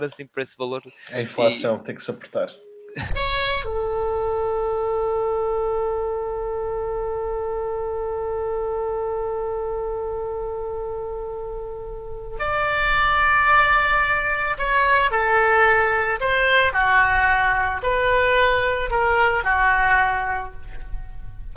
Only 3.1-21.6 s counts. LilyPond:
\new Staff \with { instrumentName = "oboe" } { \time 4/4 \tempo 4 = 110 cis''4 a'2.~ | a'1~ | a'1~ | a'1~ |
a'4 d''2.~ | d''4 cis''4 a'2 | c''4 fis'2 b'4~ | b'4 ais'4 fis'2 | }